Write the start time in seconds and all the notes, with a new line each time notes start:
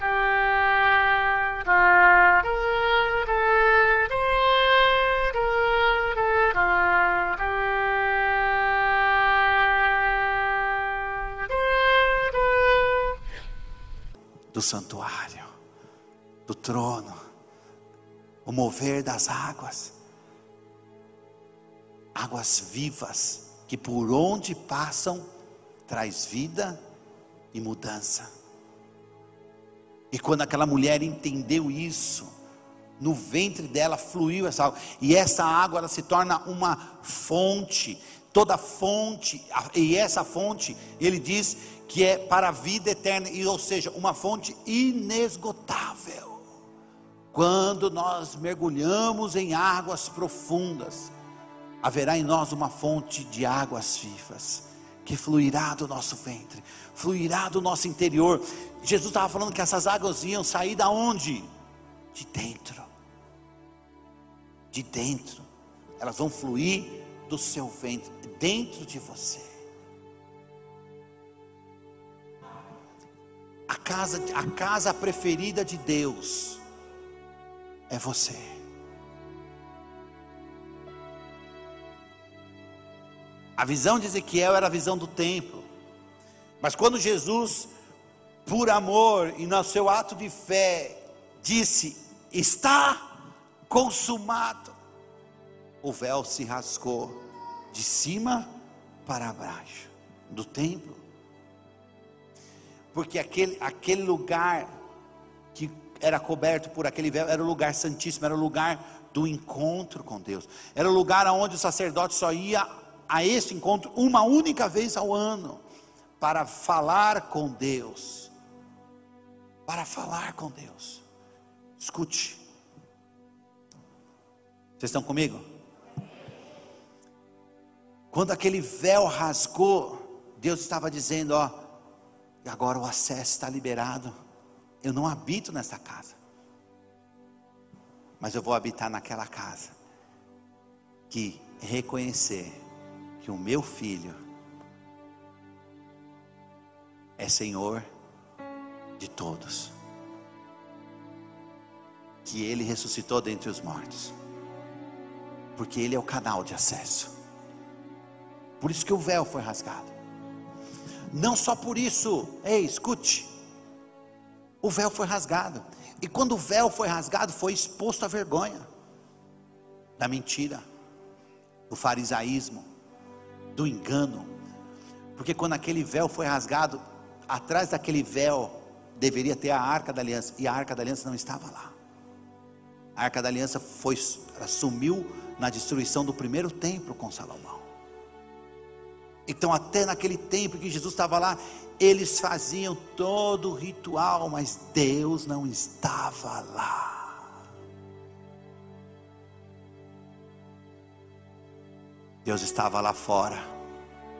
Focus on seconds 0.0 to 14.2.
0.00 G4
1.65 F4
2.43 A#4
3.27 A4
4.09 C5
5.33 A#4
6.15 A4
6.54 F4
7.38 G4
11.49 C5
12.33 B4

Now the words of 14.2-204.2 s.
do santuário, do trono o mover das águas, águas vivas, que por onde passam traz vida e mudança. E quando aquela mulher entendeu isso, no ventre dela fluiu essa água, e essa água ela se torna uma fonte, toda fonte, e essa fonte, ele diz que é para a vida eterna, e, ou seja, uma fonte inesgotável. Quando nós mergulhamos em águas profundas, haverá em nós uma fonte de águas vivas, que fluirá do nosso ventre, fluirá do nosso interior. Jesus estava falando que essas águas iam sair da onde? De dentro. De dentro. Elas vão fluir do seu ventre, dentro de você. A casa, a casa preferida de Deus é você. A visão de Ezequiel era a visão do templo. Mas quando Jesus, por amor e no seu ato de fé, disse: Está consumado, o véu se rasgou de cima para baixo do templo. Porque aquele, aquele lugar que era coberto por aquele véu, era o lugar santíssimo, era o lugar do encontro com Deus. Era o lugar onde o sacerdote só ia a esse encontro uma única vez ao ano para falar com Deus. Para falar com Deus. Escute. Vocês estão comigo? Quando aquele véu rasgou, Deus estava dizendo: Ó, agora o acesso está liberado. Eu não habito nessa casa, mas eu vou habitar naquela casa que reconhecer que o meu filho é Senhor de todos, que ele ressuscitou dentre os mortos, porque ele é o canal de acesso. Por isso que o véu foi rasgado. Não só por isso, ei, escute. O véu foi rasgado. E quando o véu foi rasgado, foi exposto à vergonha da mentira, do farisaísmo, do engano. Porque quando aquele véu foi rasgado, atrás daquele véu deveria ter a arca da aliança, e a arca da aliança não estava lá. A arca da aliança foi sumiu na destruição do primeiro templo com Salomão. Então, até naquele tempo que Jesus estava lá, eles faziam todo o ritual, mas Deus não estava lá. Deus estava lá fora,